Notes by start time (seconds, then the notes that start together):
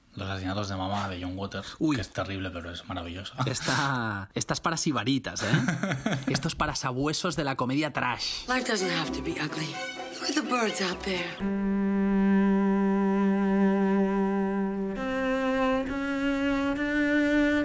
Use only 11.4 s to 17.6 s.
11.40 G3
14.96 C4
15.89 C#4
16.76 D4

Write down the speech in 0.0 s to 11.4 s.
Los asesinatos de mamá de John Waters, que es terrible, pero es maravillosa. Esta, estas para sibaritas, ¿eh? Estos para sabuesos de la comedia trash. Life doesn't have to be ugly. Look at the birds out there.